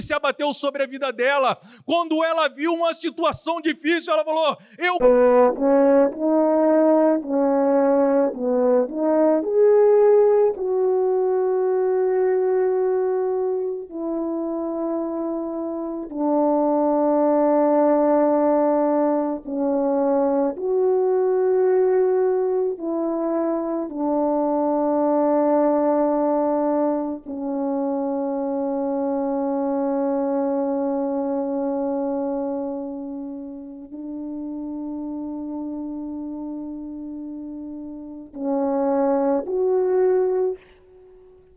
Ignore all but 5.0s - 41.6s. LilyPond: \new Staff \with { instrumentName = "horn" } { \time 4/4 \tempo 4 = 54 b8 cis'8 dis'4 cis'4 b8 dis'8 | gis'4 fis'2. | e'2 d'2~ | d'4 cis'4 fis'2 |
e'4 d'2. | cis'1~ | cis'2 d'2~ | d'2 cis'4 fis'4 | }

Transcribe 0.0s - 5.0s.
se abateu sobre a vida dela, quando ela viu uma situação difícil, ela falou: Eu